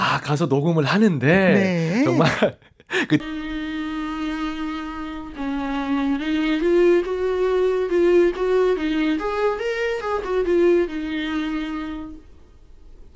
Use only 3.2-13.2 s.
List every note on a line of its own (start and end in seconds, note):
3.20 5.33 D#4
5.36 6.19 C#4
6.19 6.60 D#4
6.60 7.03 F4
7.04 7.89 F#4
7.89 8.32 F4
8.35 8.76 F#4
8.76 9.18 D#4
9.19 9.59 G#4
9.59 10.00 A#4
10.00 10.22 G#4
10.24 10.45 F#4
10.45 10.87 F4
10.87 12.15 D#4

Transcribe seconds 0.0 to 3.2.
아, 가서 녹음을 하는데 네. 정말 그